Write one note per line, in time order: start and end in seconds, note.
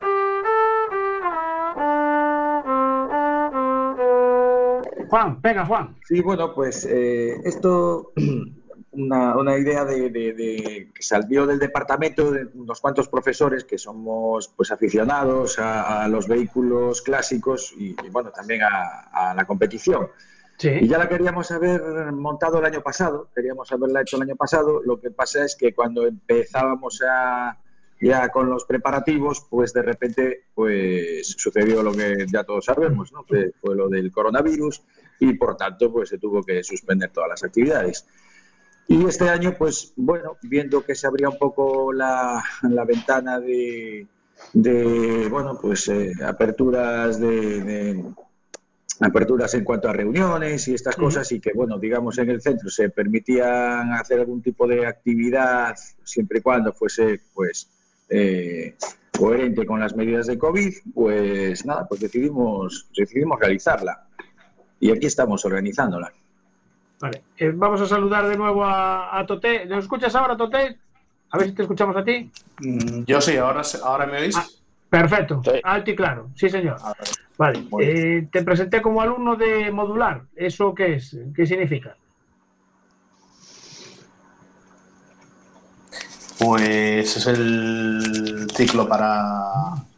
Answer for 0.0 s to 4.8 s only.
0.02 0.44 G4
0.44 0.88 A4
0.90 1.22 G4
1.22 1.32 F4
1.32 1.76 E4
1.77 2.65 D4
2.65 3.09 C4
3.10 3.51 D4
3.51 3.95 C4
3.95 4.84 B3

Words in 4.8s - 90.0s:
Juan, venga, Juan. Sí, bueno, pues eh, esto, una, una idea de, de- de- que salió del departamento de unos cuantos profesores que somos pues aficionados a, a los vehículos clásicos y, y, bueno, también a, a la competición. Y ya la queríamos haber montado el año pasado, queríamos haberla hecho el año pasado. Lo que pasa es que cuando empezábamos a, ya con los preparativos, pues de repente pues sucedió lo que ya todos sabemos, ¿no? que fue lo del coronavirus y por tanto pues se tuvo que suspender todas las actividades. Y este año, pues bueno, viendo que se abría un poco la, la ventana de, de, bueno, pues eh, aperturas de, aperturas en cuanto a reuniones y estas cosas y que, bueno, digamos en el centro se permitían hacer algún tipo de actividad siempre y cuando fuese, pues, eh, coherente con las medidas de COVID, pues nada, pues decidimos, decidimos realizarla. Y aquí estamos organizándola. Vale, eh, vamos a saludar de nuevo a, a Toté. ¿Nos escuchas ahora, Toté? A ver si te escuchamos a ti. Mm, Yo sí, ahora, se- ahora me oís. Ah, Perfecto, alto y claro, sí señor. Vale, eh, te presenté como alumno de modular. ¿Eso qué es? ¿Qué significa? Pues es el ciclo para,